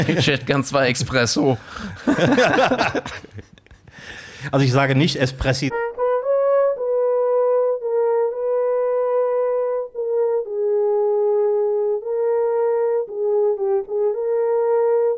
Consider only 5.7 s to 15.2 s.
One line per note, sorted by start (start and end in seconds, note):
5.70 5.94 A#4
5.97 6.22 B4
6.22 6.75 C#5
6.76 7.81 B4
7.81 8.32 A#4
8.32 9.90 B4
9.94 10.45 A#4
10.45 12.01 G#4
12.01 13.07 A#4
13.08 13.57 G#4
13.57 13.83 G4
13.87 14.13 G#4
14.13 15.18 A#4